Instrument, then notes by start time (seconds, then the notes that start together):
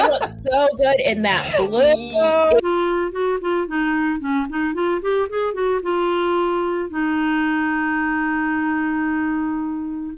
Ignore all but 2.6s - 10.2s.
clarinet
2.60 F4
3.11 F#4
3.40 F4
3.67 D#4
4.19 C#4
4.49 D#4
4.74 F4
5.01 G4
5.29 G#4
5.53 F#4
5.82 F4
6.89 D#4